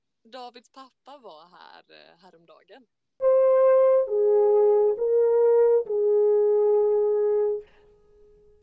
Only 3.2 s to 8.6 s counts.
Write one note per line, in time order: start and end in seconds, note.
3.20 4.07 C5
4.07 4.95 G#4
4.97 5.85 A#4
5.86 7.62 G#4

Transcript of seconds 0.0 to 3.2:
Davids pappa var här eh, häromdagen.